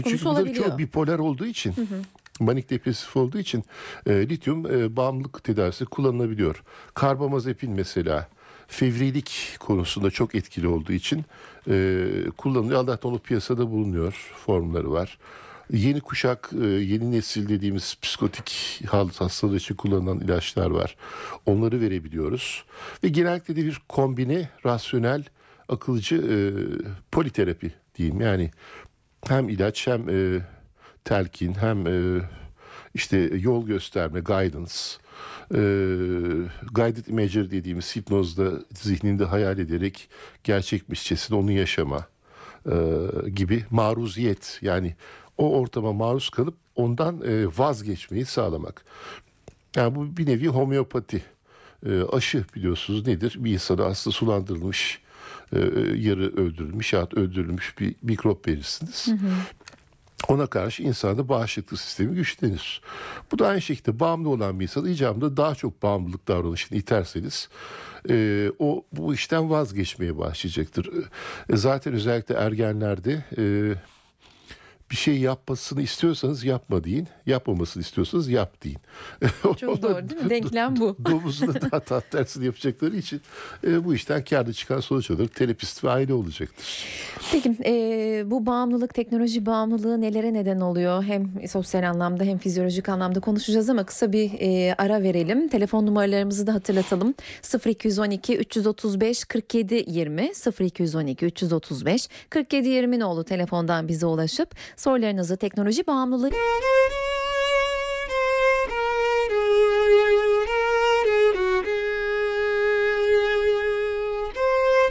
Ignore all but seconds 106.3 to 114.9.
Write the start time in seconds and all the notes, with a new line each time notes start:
106.32 A#4
106.61 C5
106.89 C#5
108.08 C5
108.69 A#4
109.28 G#4
110.46 A#4
111.04 G#4
111.34 F#4
111.64 G#4
114.35 C5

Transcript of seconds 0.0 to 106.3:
konusu çünkü olabiliyor. çok bipolar olduğu için, manik depresif olduğu için e, lityum e, bağımlılık tedavisi kullanılabiliyor. Karbamazepin mesela fevrilik konusunda çok etkili olduğu için e, kullanılıyor. Allah'tan onu piyasada bulunuyor, formları var. Yeni kuşak, e, yeni nesil dediğimiz psikotik hastalığı için kullanılan ilaçlar var. Onları verebiliyoruz. Ve genellikle de bir kombine, rasyonel, akılcı e, politerapi diyeyim. Yani hem ilaç hem e, telkin hem e, işte yol gösterme, guidance, e, guided imagery dediğimiz hipnozda zihninde hayal ederek gerçekmişçesine onu yaşama e, gibi maruziyet yani o ortama maruz kalıp ondan e, vazgeçmeyi sağlamak. Yani bu bir nevi homeopati. E, aşı biliyorsunuz nedir? Bir insana hasta sulandırılmış, e, yarı öldürülmüş ya öldürülmüş bir mikrop verirsiniz. Ona karşı insanda bağışıklık sistemi güçlenir. Bu da aynı şekilde bağımlı olan bir insan icabında daha çok bağımlılık davranışını iterseniz e, o bu işten vazgeçmeye başlayacaktır. E, zaten özellikle ergenlerde e, bir şey yapmasını istiyorsanız yapma deyin. Yapmamasını istiyorsanız yap deyin. Çok doğru değil mi? Denklem bu. Domuzuna daha tat tersini yapacakları için e, bu işten kârda çıkan sonuç olarak terapist ve aile olacaktır. Peki e, bu bağımlılık, teknoloji bağımlılığı nelere neden oluyor? Hem sosyal anlamda hem fizyolojik anlamda konuşacağız ama kısa bir e, ara verelim. Telefon numaralarımızı da hatırlatalım. 0212 335 47 20 0212 335 47 20 nolu telefondan bize ulaşıp sorularınızı teknoloji bağımlılığı